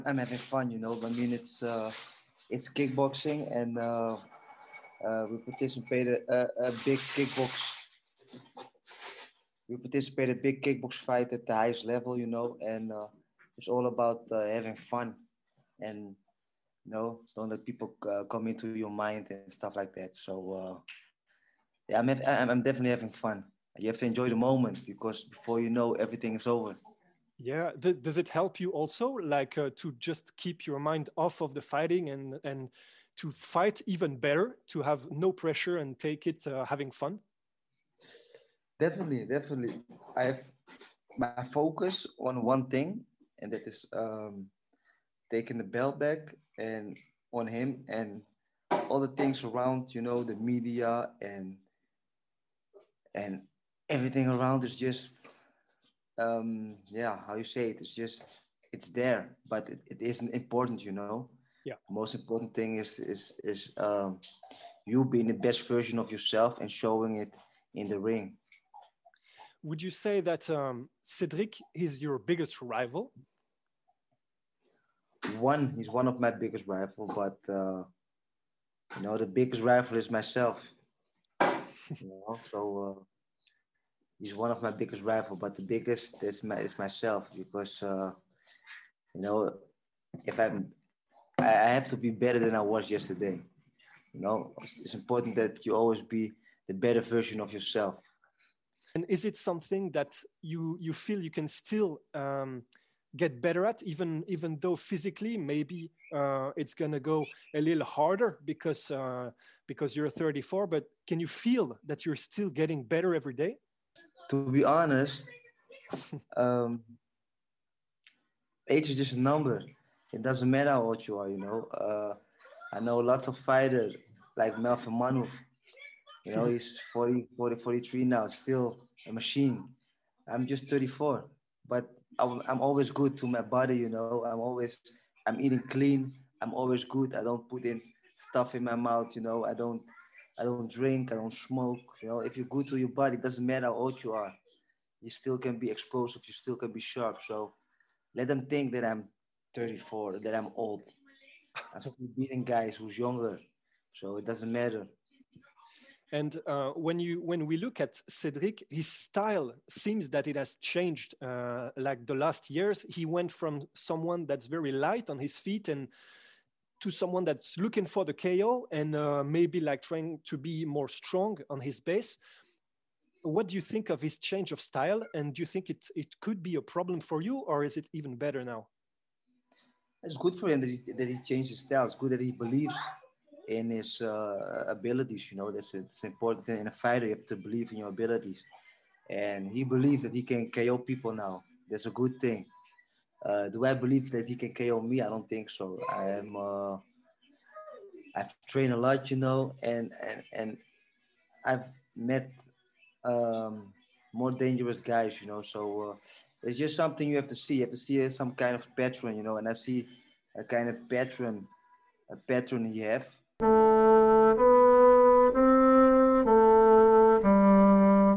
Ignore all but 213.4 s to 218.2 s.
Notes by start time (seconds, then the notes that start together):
213.40 A3
214.36 B3
215.33 C4
216.24 A3
217.22 G3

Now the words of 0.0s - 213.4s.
I'm having fun you know i mean it's uh, it's kickboxing and uh, uh we participated a, a big kickbox we participated big kickbox fight at the highest level, you know, and uh, it's all about uh, having fun and you know, don't let people uh, come into your mind and stuff like that. So uh, yeah, I'm, I'm definitely having fun. You have to enjoy the moment because before you know, everything is over. Yeah, Th does it help you also, like uh, to just keep your mind off of the fighting and and to fight even better, to have no pressure and take it uh, having fun? Definitely, definitely. I have my focus on one thing, and that is um, taking the belt back and on him and all the things around, you know, the media and and everything around is just um yeah how you say it it's just it's there but it, it isn't important you know yeah the most important thing is is is um you being the best version of yourself and showing it in the ring would you say that um, Cedric is your biggest rival? One, he's one of my biggest rival, but uh, you know the biggest rival is myself. you know, so uh, he's one of my biggest rival, but the biggest is my is myself because uh, you know if I'm I have to be better than I was yesterday. You know, it's important that you always be the better version of yourself. And is it something that you you feel you can still um, get better at, even even though physically maybe uh, it's gonna go a little harder because uh, because you're 34? But can you feel that you're still getting better every day? To be honest, um, age is just a number. It doesn't matter what you are, you know. Uh, I know lots of fighters like Melvin Manhoef you know, he's 40, 40, 43 now, still a machine. I'm just 34, but I'm always good to my body, you know. I'm always, I'm eating clean. I'm always good. I don't put in stuff in my mouth, you know. I don't, I don't drink. I don't smoke. You know, if you're good to your body, it doesn't matter how old you are. You still can be explosive. You still can be sharp. So let them think that I'm 34, that I'm old. I'm still beating guys who's younger. So it doesn't matter. And uh, when you when we look at Cedric, his style seems that it has changed. Uh, like the last years, he went from someone that's very light on his feet and to someone that's looking for the KO and uh, maybe like trying to be more strong on his base. What do you think of his change of style? And do you think it it could be a problem for you, or is it even better now? It's good for him that he, that he changed his style. It's good that he believes in his uh, abilities. You know, that's it's important in a fighter. You have to believe in your abilities, and he believes that he can KO people now. That's a good thing. Uh, do I believe that he can KO me? I don't think so. I am. Uh, I've trained a lot, you know, and and and I've met um, more dangerous guys, you know. So uh, it's just something you have to see. You have to see some kind of pattern, you know. And I see a kind of pattern, a pattern you have.